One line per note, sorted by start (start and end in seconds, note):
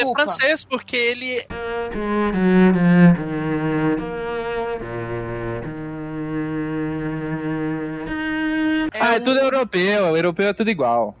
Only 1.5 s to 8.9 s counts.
1.50 1.90 A#3
1.94 2.33 G#3
2.33 2.74 F#3
2.74 3.15 F3
3.17 3.98 D#3
3.98 4.80 A#3
4.80 5.62 A#2
5.64 8.06 D#3
8.06 8.89 D#4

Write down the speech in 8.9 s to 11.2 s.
Ah, é tudo europeu. Europeu é tudo igual.